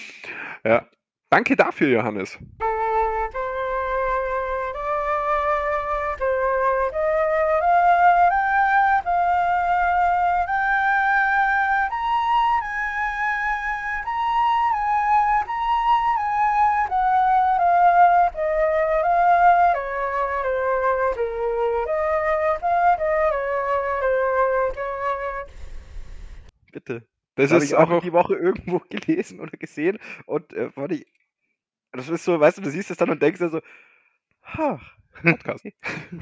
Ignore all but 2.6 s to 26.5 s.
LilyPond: \new Staff \with { instrumentName = "flute" } { \time 4/4 \tempo 4 = 84 a'4 c''2 d''4~ | d''4 c''4 dis''4 f''4 | g''4 f''2 g''4~ | g''4 ais''4 gis''2 |
ais''4 gis''4 ais''4 gis''4 | fis''4 f''4 dis''4 f''4 | cis''4 c''4 ais'4 dis''4 | f''8 dis''8 cis''4 c''4 cis''4 | }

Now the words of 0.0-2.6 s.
Ja. Danke dafür, Johannes.